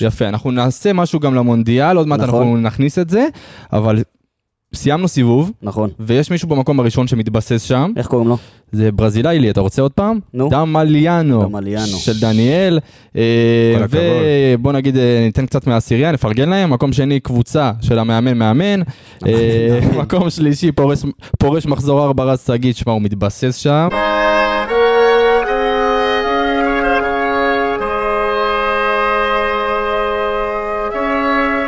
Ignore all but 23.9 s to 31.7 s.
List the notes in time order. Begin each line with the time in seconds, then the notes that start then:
23.90 G#3 D#4 C5 G#5
24.66 A#3 A#4 C#5 F#5
25.42 C4 G#4 D#5
26.22 C#4 F5
26.65 C#5
26.82 C5
27.00 C#3 C#5
27.78 G#3 C5 D#5
30.90 C#4 C#5 E5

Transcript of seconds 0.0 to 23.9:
יפה, אנחנו נעשה משהו גם למונדיאל, עוד מעט נכון. אנחנו נכניס את זה, אבל סיימנו סיבוב, נכון. ויש מישהו במקום הראשון שמתבסס שם, איך קוראים לו? זה ברזילאי לי, אתה רוצה עוד פעם? נו. דמליאנו. דמליאנו. של דניאל. אה. ובוא נגיד, אה, ניתן קצת מהעשירייה, נפרגן להם. מקום שני, קבוצה של המאמן מאמן. אה, מקום שלישי, פורש- מחזור ארבע רז שגיא, שמע, הוא מתבסס שם.